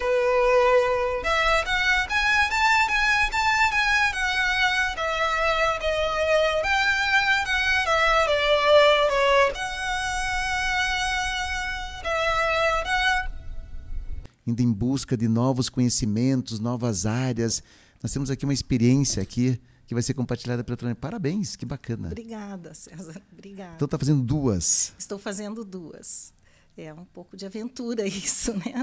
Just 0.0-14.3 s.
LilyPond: \new Staff \with { instrumentName = "violin" } { \time 4/4 \tempo 4 = 145 b'2. e''4 | fis''4 gis''4 a''4 gis''4 | a''4 gis''4 fis''2 | e''2 dis''2 |
g''2 fis''4 e''4 | d''2 cis''4 fis''4~ | fis''1~ | fis''4 e''2 fis''4 | }